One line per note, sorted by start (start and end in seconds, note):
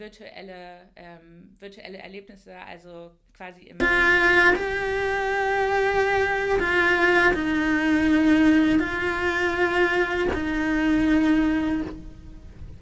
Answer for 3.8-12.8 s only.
3.80 4.54 F4
4.55 6.58 G4
6.59 7.33 F4
7.33 8.79 D#4
8.79 10.27 F4
10.33 11.81 D#4